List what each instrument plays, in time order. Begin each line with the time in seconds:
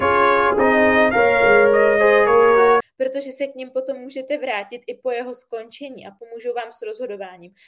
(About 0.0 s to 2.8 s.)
0.00 tuba C#4, trombone F4, horn G#4, trumpet C#5
0.57 tuba C4, trombone D#4, trumpet D#5
1.10 tuba A#3, trombone A#4, horn C#5, trumpet F5
1.43 tuba G#3
1.72 trumpet D#5
1.99 trombone G#4, horn C5
2.25 tuba A#3, horn A#4, trumpet C#5
2.56 trombone F#4